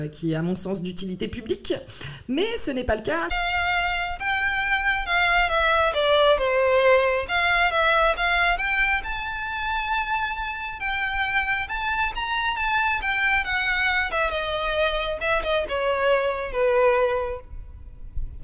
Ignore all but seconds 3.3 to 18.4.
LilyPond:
\new Staff \with { instrumentName = "violin" } { \time 4/4 \tempo 4 = 136 f''2 g''2 | f''4 e''4 d''4 c''4~ | c''4 f''4 e''4 f''4 | g''4 a''2.~ |
a''4 g''2 a''4 | ais''4 a''4 g''4 fis''4~ | fis''8 e''8 dis''2 e''8 dis''8 | cis''2 b'2 | }